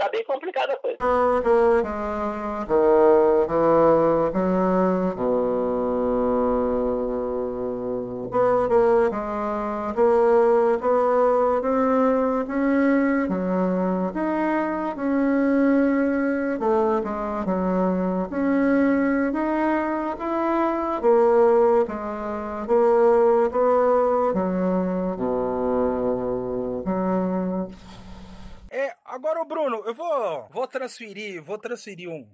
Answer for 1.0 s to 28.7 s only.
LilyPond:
\new Staff \with { instrumentName = "bassoon" } { \time 4/4 \tempo 4 = 72 b8 ais8 gis4 dis4 e4 | fis4 b,2.~ | b,8. b8 ais8 gis4 ais4 b16~ | b8. c'4 cis'4 fis4 dis'16~ |
dis'8. cis'2 a8 gis8 fis16~ | fis8. cis'4~ cis'16 dis'4 e'4 | ais4 gis4 ais4 b4 | fis4 b,2 fis4 | }